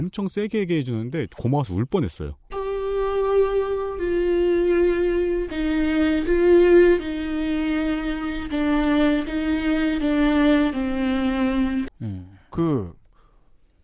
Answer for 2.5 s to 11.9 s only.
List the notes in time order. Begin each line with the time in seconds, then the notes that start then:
2.51 G4
3.99 F4
5.50 D#4
6.26 F4
6.99 D#4
8.50 D4
9.26 D#4
10.00 D4
10.72 C4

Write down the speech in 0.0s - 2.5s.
엄청 세게 얘기해 주는데 고마워서 울 뻔했어요.